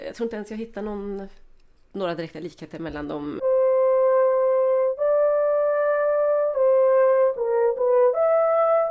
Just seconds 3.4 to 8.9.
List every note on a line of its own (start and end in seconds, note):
3.40 4.97 C5
4.97 6.54 D5
6.54 7.33 C5
7.36 7.76 A#4
7.76 8.14 B4
8.14 8.90 E5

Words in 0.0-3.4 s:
jag tror inte ens jag hittar någon, några direkta likheter mellan de